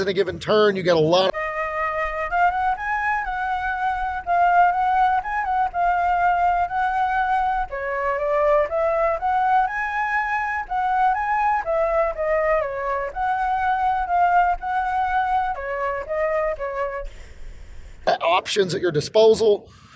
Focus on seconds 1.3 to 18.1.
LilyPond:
\new Staff \with { instrumentName = "flute" } { \time 4/4 \tempo 4 = 122 dis''2 f''8 fis''8 gis''4 | fis''2 f''4 fis''4 | gis''8 fis''8 f''2 fis''4~ | fis''4 cis''4 d''4 e''4 |
fis''4 gis''2 fis''4 | gis''4 e''4 dis''4 cis''4 | fis''2 f''4 fis''4~ | fis''4 cis''4 dis''4 cis''4 | }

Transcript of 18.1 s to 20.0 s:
of options at your disposal.